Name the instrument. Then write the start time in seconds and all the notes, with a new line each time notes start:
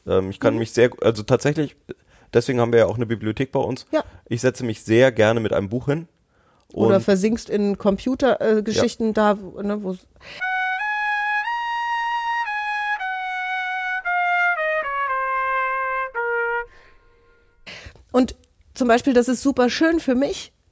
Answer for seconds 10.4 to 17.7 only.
trumpet
10.40 F#5
10.78 G#5
11.44 A#5
12.45 G#5
12.99 F#5
14.04 F5
14.56 D#5
14.83 C#5
15.08 C5
16.14 A#4